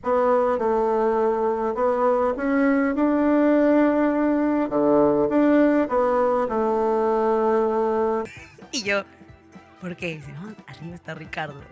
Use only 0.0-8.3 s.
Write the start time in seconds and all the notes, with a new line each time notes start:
0.03 B3
0.58 A3
1.75 B3
2.36 C#4
2.95 D4
4.69 D3
5.29 D4
5.88 B3
6.49 A3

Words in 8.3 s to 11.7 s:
y yo, ¿por qué? dice, "No, arriba está Ricardo.